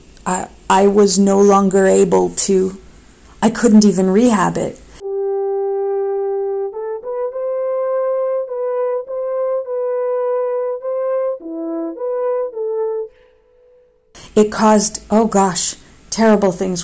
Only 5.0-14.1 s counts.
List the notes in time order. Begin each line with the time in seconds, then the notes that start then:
5.00 G4
6.72 A4
7.03 B4
7.32 C5
8.48 B4
9.07 C5
9.65 B4
10.81 C5
11.40 E4
11.96 B4
12.52 A4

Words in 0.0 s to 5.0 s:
I, I was no longer able to, I couldn't even rehab it.